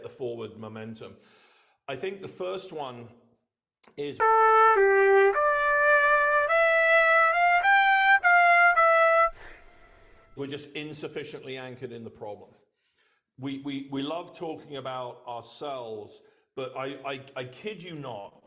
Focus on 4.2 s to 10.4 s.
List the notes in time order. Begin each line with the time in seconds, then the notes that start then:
4.20 A4
4.76 G4
5.34 D5
6.48 E5
7.32 F5
7.62 G5
8.22 F5
8.75 E5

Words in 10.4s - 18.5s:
we're just insufficiently anchored in the problem. we, we, we love talking about ourselves, but I, I, I kid you not,